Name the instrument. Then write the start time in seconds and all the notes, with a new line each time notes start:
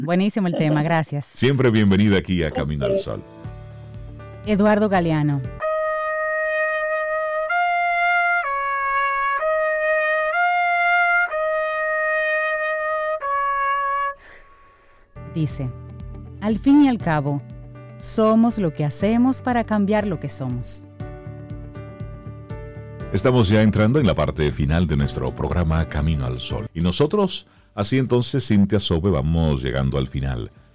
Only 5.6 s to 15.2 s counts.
trumpet
5.60 D#5
7.49 F5
8.43 C#5
9.39 D#5
10.32 F5
11.30 D#5
13.21 C#5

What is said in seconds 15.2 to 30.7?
dice, al fin y al cabo, somos lo que hacemos para cambiar lo que somos. Estamos ya entrando en la parte final de nuestro programa Camino al Sol. Y nosotros, así entonces, Cintia Sobe, vamos llegando al final